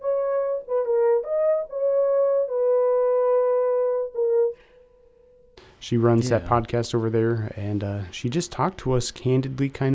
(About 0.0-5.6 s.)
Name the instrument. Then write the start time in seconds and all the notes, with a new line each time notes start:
horn
0.00 C#5
0.67 B4
0.85 A#4
1.23 D#5
1.69 C#5
2.48 B4
4.14 A#4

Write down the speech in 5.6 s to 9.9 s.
She runs that podcast over there, and uh, she just talked to us candidly, kind